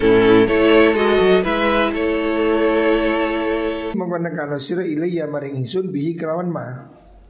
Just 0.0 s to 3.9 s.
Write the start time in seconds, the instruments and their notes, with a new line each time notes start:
0.00 cello A2, viola C#4, violin E4 A4
0.47 cello A3, viola E4, violin A4 C#5
0.94 cello G#3, viola F#4, violin D#5
1.20 cello F#3
1.43 cello G#3, viola E4, violin B4 E5
1.93 cello A3, violin A4 C#5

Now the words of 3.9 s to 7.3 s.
mengkona kano sira ilayya maring ingsun bihi kelawan ma